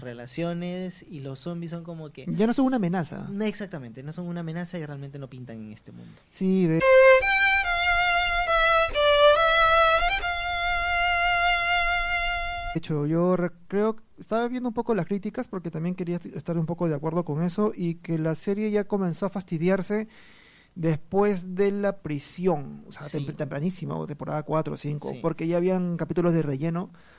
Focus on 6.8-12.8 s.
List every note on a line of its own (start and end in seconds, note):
6.80 7.21 C5
7.21 7.63 G5
7.64 8.47 F5
8.47 8.89 E5
8.94 9.36 D5
9.36 9.99 E5
9.99 10.09 F5
10.09 10.19 G5
10.21 12.75 F5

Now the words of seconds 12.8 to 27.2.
hecho, yo re- creo, estaba viendo un poco las críticas porque también quería est- estar un poco de acuerdo con eso y que la serie ya comenzó a fastidiarse después de la prisión, o sea, Sí. tem- tempranísima, o temporada 4 o 5, Sí. porque ya habían capítulos de relleno